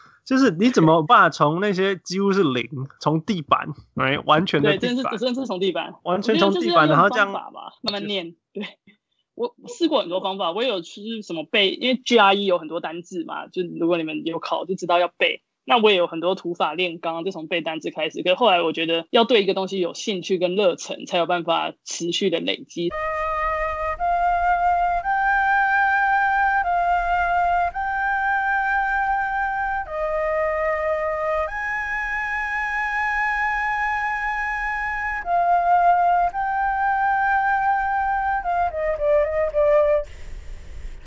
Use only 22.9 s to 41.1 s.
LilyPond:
\new Staff \with { instrumentName = "flute" } { \time 4/4 \tempo 4 = 112 dis''2 f''2 | g''2. f''4~ | f''4 g''2.~ | g''4 dis''2. |
gis''1~ | gis''2. f''4~ | f''4 g''2.~ | g''4 f''8 dis''8 d''8 dis''8 d''4 | }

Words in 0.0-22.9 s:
就是你怎么办法从那些几乎是零，从地板，哎，完全的地板，对，真是真是从地板，完全从地板，然后这样慢慢念。对，我试过很多方法，我有去什么背，因为 GRE 有很多单字嘛，就如果你们有考，就知道要背。那我也有很多土法炼钢，就从背单词开始。可是后来我觉得要对一个东西有兴趣跟热忱，才有办法持续的累积。